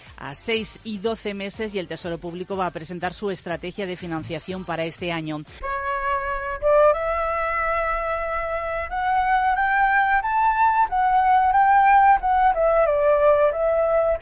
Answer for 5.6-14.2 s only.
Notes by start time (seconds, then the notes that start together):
5.62 C#5
6.61 D5
6.93 E5
8.90 F#5
9.55 G5
10.22 A5
10.89 F#5
11.52 G5
12.20 F#5
12.54 E5
12.85 D5
13.52 E5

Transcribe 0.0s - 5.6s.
a 6 y 12 meses y el Tesoro Público va a presentar su estrategia de financiación para este año.